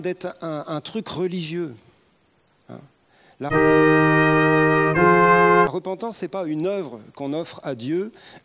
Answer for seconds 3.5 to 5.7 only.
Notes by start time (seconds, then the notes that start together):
3.50 D#3 G4 A#4 D#5
4.93 F3 F4 G#4 C5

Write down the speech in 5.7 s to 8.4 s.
repentance, ce n'est pas une œuvre qu'on offre à Dieu